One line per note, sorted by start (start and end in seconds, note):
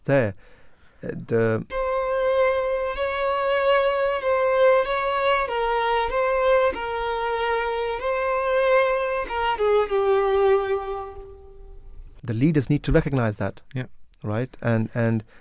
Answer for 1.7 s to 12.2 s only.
1.70 2.96 C5
2.96 4.21 C#5
4.21 4.85 C5
4.85 5.48 C#5
5.48 6.09 A#4
6.09 6.72 C5
6.74 7.99 A#4
7.99 9.26 C5
9.28 9.58 A#4
9.58 9.89 G#4
9.89 11.15 G4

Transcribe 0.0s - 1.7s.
there the